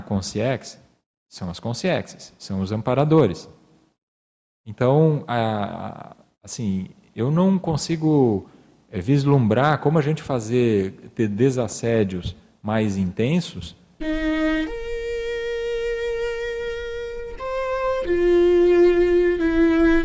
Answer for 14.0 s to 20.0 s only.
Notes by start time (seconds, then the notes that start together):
14.00 D#4
14.66 A#4
17.38 C5
18.05 F4
19.39 E4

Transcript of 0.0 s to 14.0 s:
consciex são as consciexes, são os amparadores. Então, a, assim, eu não consigo é, vislumbrar como a gente fazer ter desassédios mais intensos